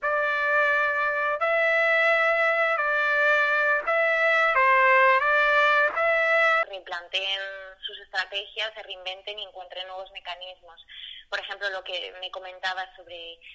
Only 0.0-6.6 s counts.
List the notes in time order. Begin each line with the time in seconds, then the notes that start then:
0.02 D5
1.40 E5
2.77 D5
3.86 E5
4.55 C5
5.20 D5
5.95 E5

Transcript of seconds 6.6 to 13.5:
replanteen sus estrategias, se reinventen y encuentren nuevos mecanismos. Por ejemplo, lo que me comentabas sobre,